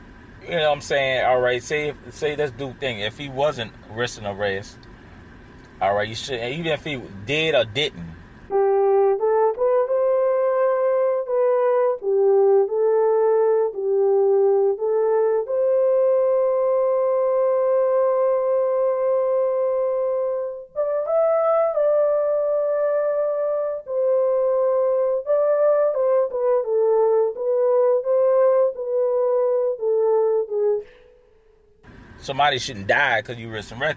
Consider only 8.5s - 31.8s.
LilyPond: \new Staff \with { instrumentName = "horn" } { \time 4/4 \tempo 4 = 86 g'4 a'8 b'8 c''2 | b'4 g'4 a'4. g'8~ | g'4 a'4 c''2~ | c''1~ |
c''4. d''8 e''4 d''4~ | d''2 c''2 | d''4 c''8 b'8 a'4 b'4 | c''4 b'4. a'4 gis'8 | }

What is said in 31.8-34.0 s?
somebody shouldn't die because you resisting arrest.